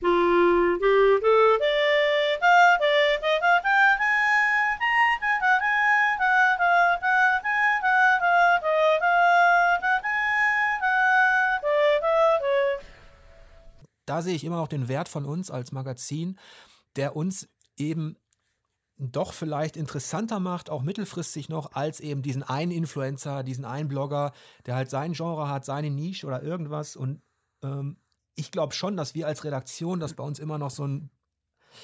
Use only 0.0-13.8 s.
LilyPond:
\new Staff \with { instrumentName = "clarinet" } { \time 4/4 \tempo 4 = 150 f'2 g'4 a'4 | d''2 f''4 d''4 | dis''8 f''8 g''4 gis''2 | ais''4 gis''8 fis''8 gis''4. fis''8~ |
fis''8 f''4 fis''4 gis''4 fis''8~ | fis''8 f''4 dis''4 f''4.~ | f''8 fis''8 gis''2 fis''4~ | fis''4 d''4 e''4 cis''4 | }